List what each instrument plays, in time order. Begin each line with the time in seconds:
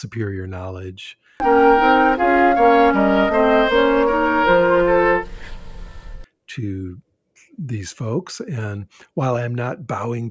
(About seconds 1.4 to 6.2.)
1.40 bassoon A#3, clarinet C#4, oboe A#4, flute G5
1.77 bassoon C4, clarinet D#4
2.16 bassoon C#4, clarinet F4, oboe G#4, flute F5
2.55 bassoon A#3, clarinet C#4, oboe C#5
2.92 bassoon G3, oboe A#4, flute D#5
3.28 bassoon A3, clarinet C4, oboe C5
3.69 bassoon A#3, clarinet C#4, flute C#5
4.06 clarinet D#4, oboe A#4
4.45 bassoon F3, clarinet F4, flute C5
4.86 oboe A4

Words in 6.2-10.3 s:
to these folks. And while I'm not bowing